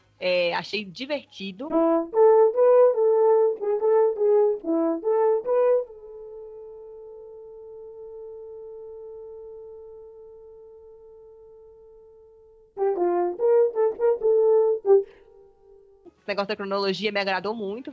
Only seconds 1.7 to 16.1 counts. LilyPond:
\new Staff \with { instrumentName = "horn" } { \time 4/4 \tempo 4 = 144 e'4 a'4 b'4 a'4~ | a'8 gis'8 a'4 gis'4 e'4 | a'4 b'4 a'2~ | a'1~ |
a'1~ | a'1~ | a'2~ a'8 g'8 f'4 | ais'4 a'8 ais'8 a'4. g'8 | }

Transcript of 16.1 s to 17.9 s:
O negócio da cronologia me agradou muito.